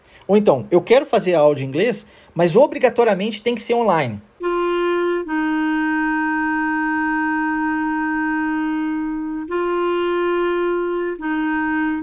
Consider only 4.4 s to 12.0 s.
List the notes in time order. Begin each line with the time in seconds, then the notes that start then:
4.40 F4
5.25 D#4
9.47 F4
11.18 D#4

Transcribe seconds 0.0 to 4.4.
Ou então, eu quero fazer aula de inglês, mas obrigatoriamente tem que ser online.